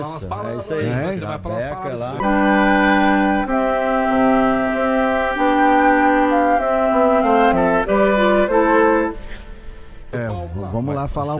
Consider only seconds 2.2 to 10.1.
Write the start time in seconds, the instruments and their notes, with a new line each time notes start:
2.20 bassoon G3, clarinet D4, oboe B4, flute G5
3.45 bassoon C4, clarinet C4, oboe G4, flute E5
4.08 bassoon C3
4.73 bassoon C4
5.33 bassoon B3, clarinet D4, flute G5
6.30 flute F5
6.58 bassoon C4, clarinet C4, flute E5
6.91 bassoon B3
7.21 bassoon A3, oboe C5, flute F5
7.51 bassoon F3, oboe A4, flute E5
7.84 bassoon G3, clarinet G4, oboe B4, flute D5
8.16 clarinet F4
8.47 bassoon A3, clarinet E4, oboe A4, flute C5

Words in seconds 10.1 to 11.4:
É, palco vamos lá falar ser.